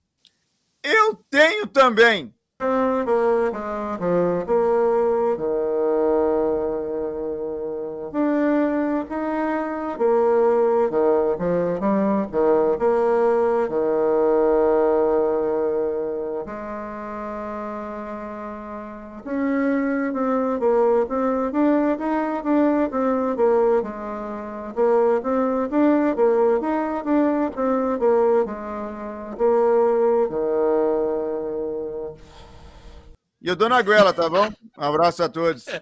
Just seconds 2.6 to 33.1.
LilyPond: \new Staff \with { instrumentName = "bassoon" } { \time 4/4 \tempo 4 = 65 c'8 ais8 gis8 f8 ais4 dis4~ | dis2 d'4 dis'4 | ais4 dis8 f8 g8 dis8 ais4 | dis2. gis4~ |
gis2 cis'4 c'8 ais8 | c'8 d'8 dis'8 d'8 c'8 ais8 gis4 | ais8 c'8 d'8 ais8 dis'8 d'8 c'8 ais8 | gis4 ais4 dis2 | }